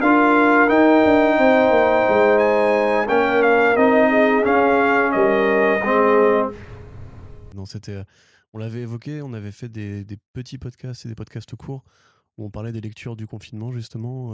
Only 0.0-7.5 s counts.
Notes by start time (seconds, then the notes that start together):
0.00 D4 F4 A#4 F5
0.68 D#4 G5
1.04 D4
1.36 C4 C5
1.69 A#3
2.08 G#3
2.38 G#5
3.08 A#3 C#4 A#4 G5
3.42 F5
3.76 C4 D#4 D#5
4.08 G#4
4.42 C#4 F5
5.11 G3 A#4 D#5
5.81 G#3 C4 G#4